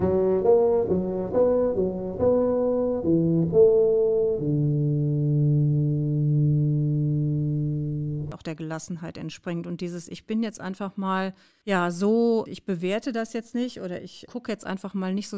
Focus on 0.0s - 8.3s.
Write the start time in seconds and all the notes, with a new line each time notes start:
0.00 F#3
0.44 A#3
0.89 F#3
1.33 B3
1.75 F#3
2.19 B3
3.03 E3
3.52 A3
4.38 D3